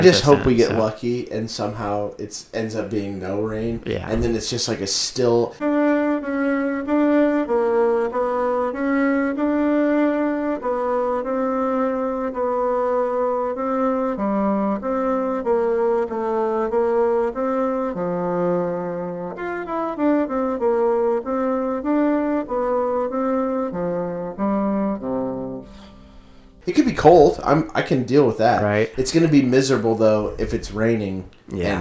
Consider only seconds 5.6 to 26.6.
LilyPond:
\new Staff \with { instrumentName = "bassoon" } { \time 4/4 \tempo 4 = 96 d'4 cis'4 d'4 ais4 | b4 cis'4 d'2 | b4 c'4.~ c'16 b4~ b16~ | b8. c'4 g4 c'4 ais16~ |
ais8. a4 ais4 c'4 f16~ | f2 f'8 e'8 d'8 c'8 | ais4 c'4 d'4 b4 | c'4 f4 g4 c4 | }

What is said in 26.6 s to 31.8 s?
It could be cold. I'm. I can deal with that. Right. It's gonna be miserable though if it's raining Yeah.